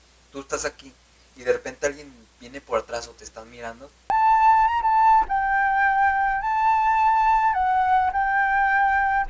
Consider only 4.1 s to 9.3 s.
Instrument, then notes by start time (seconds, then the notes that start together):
flute
4.10 A5
4.67 A#5
4.82 A5
5.28 G5
6.41 A5
7.53 F#5
8.12 G5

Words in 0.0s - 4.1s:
tú estás aquí y de repente alguien viene por atrás o te están mirando,